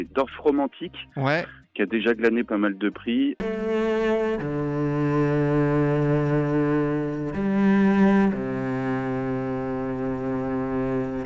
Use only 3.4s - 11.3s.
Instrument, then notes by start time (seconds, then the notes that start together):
cello
3.40 A3
4.38 D3
7.33 G3
8.32 C3